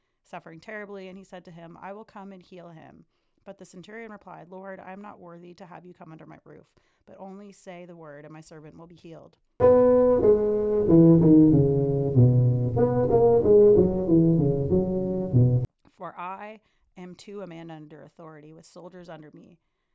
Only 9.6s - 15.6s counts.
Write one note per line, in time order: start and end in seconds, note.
9.60 10.21 B3
10.21 10.85 G#3
10.88 11.20 E3
11.20 11.51 D#3
11.51 12.15 C#3
12.15 12.76 B2
12.76 13.08 B3
13.10 13.42 A#3
13.43 13.75 G#3
13.76 14.07 F#3
14.07 14.38 E3
14.38 14.69 C#3
14.69 15.33 F#3
15.33 15.65 B2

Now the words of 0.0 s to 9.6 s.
suffering terribly and he said to him i will come and heal him but the centurion replied lord i am not worthy to have you come under my roof but only say the word and my servant will be healed